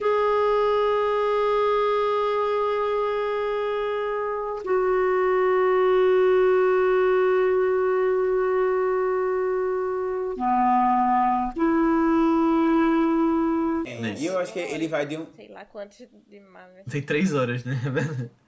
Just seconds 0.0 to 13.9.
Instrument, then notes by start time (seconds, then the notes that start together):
clarinet
0.01 G#4
4.64 F#4
10.36 B3
11.55 E4